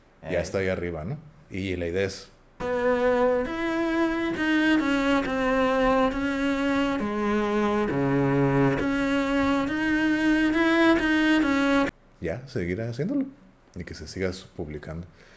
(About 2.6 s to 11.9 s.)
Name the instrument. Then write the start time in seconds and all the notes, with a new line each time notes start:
cello
2.60 B3
3.45 E4
4.36 D#4
4.79 C#4
5.25 C4
6.11 C#4
6.99 G#3
7.89 C#3
8.79 C#4
9.68 D#4
10.53 E4
10.99 D#4
11.42 C#4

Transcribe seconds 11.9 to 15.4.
ya seguir haciéndolo y que se siga publicando.